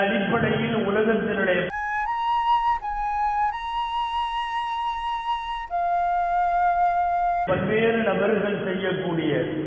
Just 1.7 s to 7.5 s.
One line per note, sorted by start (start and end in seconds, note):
1.70 2.05 G#5
2.05 2.78 A#5
2.81 3.51 G#5
3.51 5.68 A#5
5.69 7.47 F5